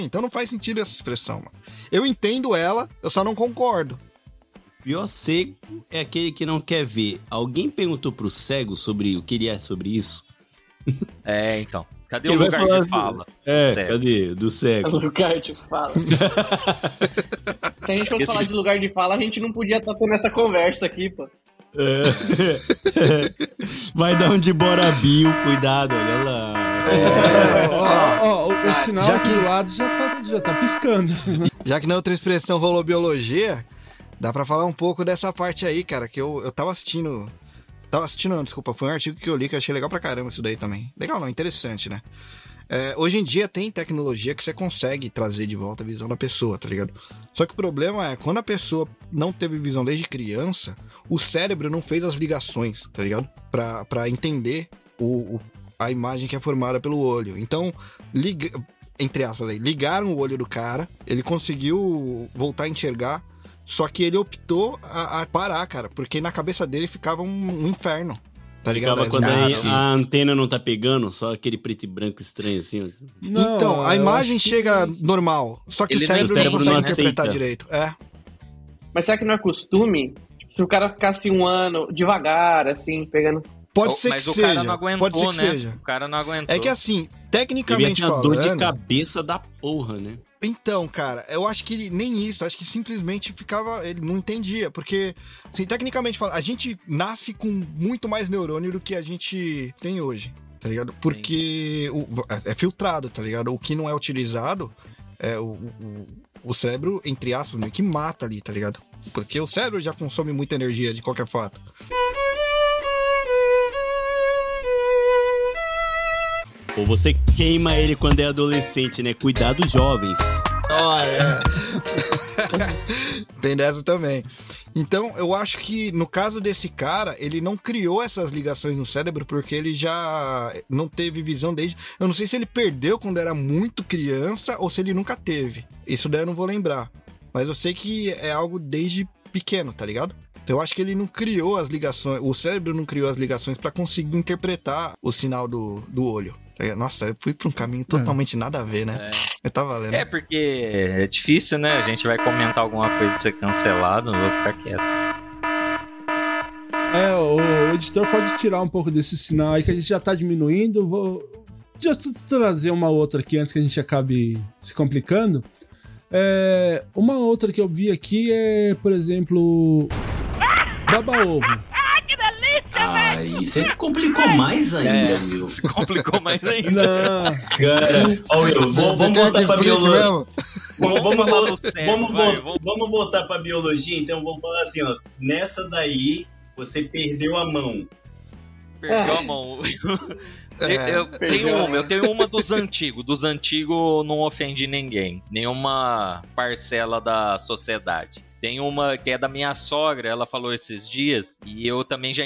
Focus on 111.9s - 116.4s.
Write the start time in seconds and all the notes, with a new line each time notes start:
111.91 B4
112.14 C#5
112.35 D5
112.82 C#5
113.25 B4
113.72 C#5
114.63 B4
115.54 E5